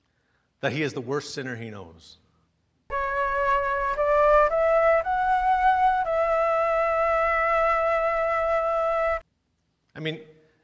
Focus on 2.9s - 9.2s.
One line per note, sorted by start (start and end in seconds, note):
2.90 3.95 C#5
3.96 4.49 D5
4.49 5.02 E5
5.03 6.04 F#5
6.04 9.20 E5